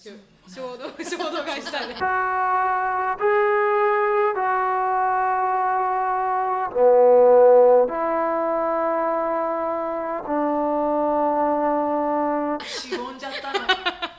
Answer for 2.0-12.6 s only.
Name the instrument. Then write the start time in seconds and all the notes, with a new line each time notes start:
trombone
2.00 F#4
3.19 G#4
4.35 F#4
6.71 B3
7.88 E4
10.26 D4